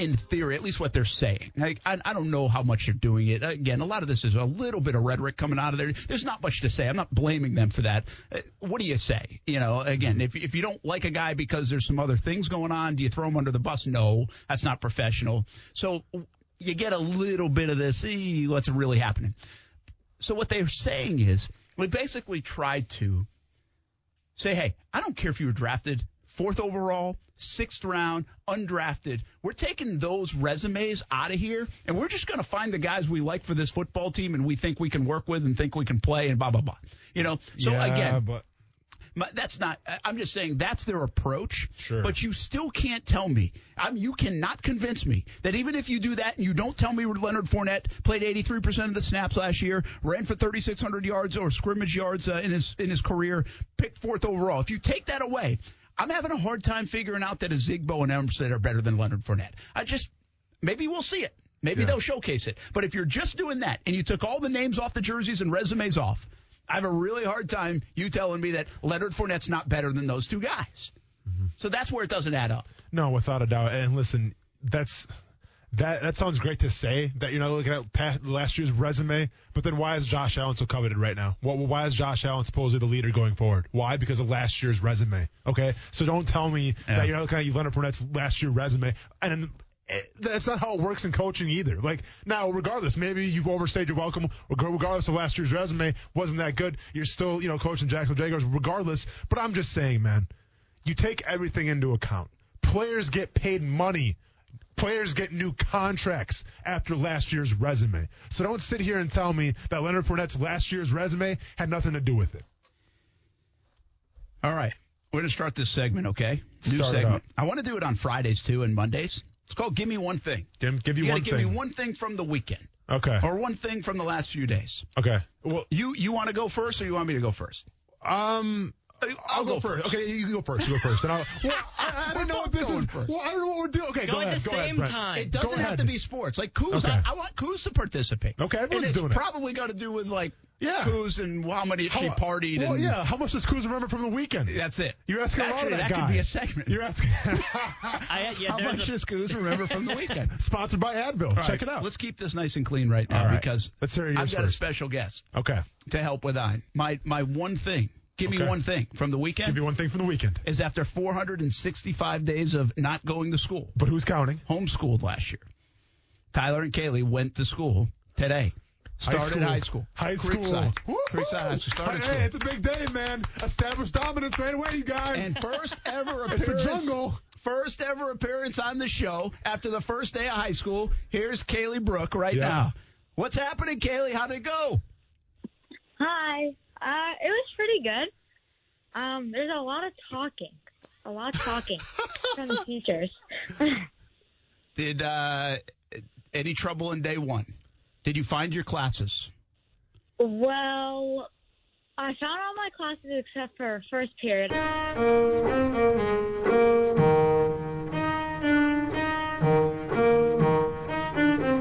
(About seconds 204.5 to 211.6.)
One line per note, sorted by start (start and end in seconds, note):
204.50 204.96 D#4
204.96 205.45 A#3
205.49 205.73 C4
205.73 205.96 A#3
205.96 206.46 G#3
206.49 206.97 A#3
206.97 207.92 D#3
207.92 208.41 D#4
208.41 208.90 D4
208.94 209.41 D#4
209.41 209.90 D#3
209.95 210.40 A#3
210.40 210.88 D#3
210.88 211.13 D#4
211.15 211.40 D4
211.40 211.61 C4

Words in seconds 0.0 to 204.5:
in theory, at least what they're saying. Like, I, I don't know how much they're doing it. Again, a lot of this is a little bit of rhetoric coming out of there. There's not much to say. I'm not blaming them for that. Uh, what do you say? You know, again, if, if you don't like a guy because there's some other things going on, do you throw him under the bus? No, that's not professional. So you get a little bit of this, "Eh, what's really happening? So what they're saying is we basically tried to say, hey, I don't care if you were drafted fourth overall, sixth round, undrafted. We're taking those resumes out of here and we're just going to find the guys we like for this football team and we think we can work with and think we can play and blah, blah, blah. You know, so yeah, again, but that's not. I'm just saying that's their approach. Sure. But you still can't tell me. I'm, you cannot convince me that even if you do that and you don't tell me Leonard Fournette played 83% of the snaps last year, ran for 3,600 yards or scrimmage yards uh, in his in his career, picked fourth overall. If you take that away, I'm having a hard time figuring out that Ozigbo and Armstead are better than Leonard Fournette. I just maybe we'll see it. Maybe Yeah. they'll showcase it. But if you're just doing that and you took all the names off the jerseys and resumes off, I have a really hard time you telling me that Leonard Fournette's not better than those two guys. Mm-hmm. So that's where it doesn't add up. No, without a doubt. And listen, that's that that sounds great to say that you're not looking at past, last year's resume, but then why is Josh Allen so coveted right now? Well, why is Josh Allen supposedly the leader going forward? Why? Because of last year's resume. Okay, so don't tell me Yeah. that you're not looking at Leonard Fournette's last year resume. And that's not how it works in coaching either. Like now, regardless, maybe you've overstayed your welcome. Regardless of last year's resume wasn't that good, you're still you know coaching Jacksonville Jaguars. Regardless, but I'm just saying, man, you take everything into account. Players get paid money. Players get new contracts after last year's resume. So don't sit here and tell me that Leonard Fournette's last year's resume had nothing to do with it. All right. We're going to start this segment, okay? New Start segment. I want to do it on Fridays too and Mondays. It's called Give Me One Thing. Give, give you, You got one to give thing. me one thing from the weekend okay. or one thing from the last few days. Okay. Well, You you want to go first or you want me to go first? um, I'll, go, first. Okay, you go first. You go first. And I'll, well, I, I don't know what this is. first. Well, I don't know what we're doing. Okay, Go go, at ahead. the go ahead, same Brent. time. It doesn't have to be sports. Like Coos, Okay. I, I want Coos to participate. Okay, and everyone's it's doing it. probably got to do with like Yeah. Coos and how many she How- partied. Well, and yeah. How much does Cruz remember from the weekend? that's it. You're asking a lot Actually, of that, that guy. could be a segment. You're asking. I, yeah, how much a, does Coos remember from the weekend? Sponsored by Advil. All Check right, it out. Let's keep this nice and clean right now All right. because Let's hear yours I've got first. a special guest okay. to help with I. My my one thing. Give me one thing from the weekend. Give me one thing from the weekend. is after 465 days of not going to school, But who's counting? homeschooled last year. Tyler and Kaylee went to school today. Started high school. High school. Creekside. Woo-hoo. Creekside High School. Started hey, school. it's a big day, man. Established dominance right away, you guys. and first ever appearance. It's a jungle. First ever appearance on the show after the first day of high school. Here's Kaylee Brooke right Yeah. now. What's happening, Kaylee? How'd it go? Hi. Uh, it was pretty good. Um, there's a lot of talking. A lot of talking from the teachers. Did uh, any trouble in day one? Did you find your classes? well, I found all my classes except for first period.